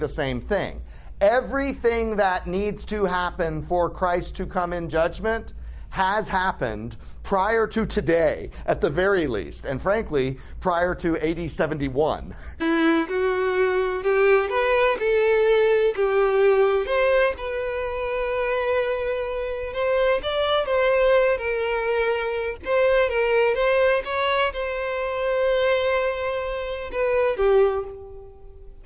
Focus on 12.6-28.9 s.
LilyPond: \new Staff \with { instrumentName = "violin" } { \time 4/4 \tempo 4 = 126 e'4 fis'2 g'4 | b'4 a'2 g'4~ | g'4 c''4 b'2~ | b'2. c''4 |
d''4 c''4. ais'4.~ | ais'4 c''4 ais'4 c''4 | cis''4 c''2.~ | c''2 b'4 g'4 | }